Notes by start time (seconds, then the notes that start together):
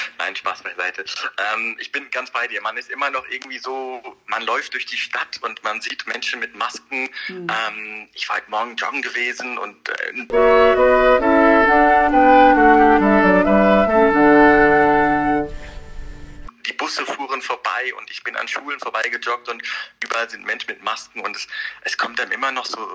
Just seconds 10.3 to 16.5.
10.30 A#3 F#4 C#5 E5
10.74 B3 B4 D#5
11.18 C#4 E4 A4 E5
11.63 D4 F#5
12.11 B3 B4 G5
12.54 A3 F#4 F#5
12.77 G4
12.99 G3 A4 E5
13.22 F#3 D5
13.44 G3 B4 E5
13.85 A3 A4
13.93 C#4
14.11 D3 D4 F#5